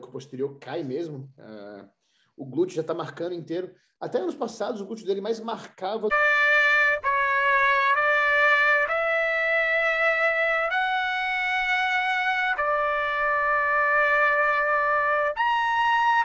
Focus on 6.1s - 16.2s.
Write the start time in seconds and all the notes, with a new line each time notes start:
6.10 D5
7.03 C#5
7.95 D5
8.88 E5
10.70 F#5
12.57 D5
15.36 A#5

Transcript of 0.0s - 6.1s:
que o posterior cai mesmo. Uh, o glúteo já está marcando inteiro. Até anos passados, o glúteo dele mais marcava